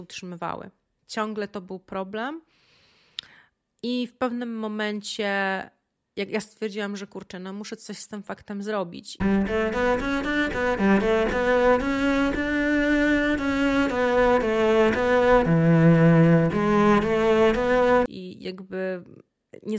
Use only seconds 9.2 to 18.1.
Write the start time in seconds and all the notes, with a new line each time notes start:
9.20 G3
9.47 A3
9.73 B3
10.00 C#4
10.24 D4
10.53 B3
10.78 G3
11.00 A3
11.31 B3
11.80 C#4
12.34 D4
13.38 C#4
13.90 B3
14.41 A3
14.94 B3
15.45 E3
16.52 G#3
17.02 A3
17.54 B3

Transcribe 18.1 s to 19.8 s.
i jakby nie